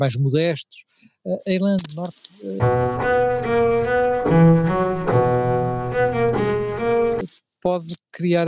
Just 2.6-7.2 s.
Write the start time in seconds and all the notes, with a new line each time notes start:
2.60 B2
3.01 B3
3.44 A#3
3.84 B3
4.29 E3
4.67 F#3
5.11 B2
5.92 B3
6.12 A#3
6.37 G#3
6.78 A#3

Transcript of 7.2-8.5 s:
pode criar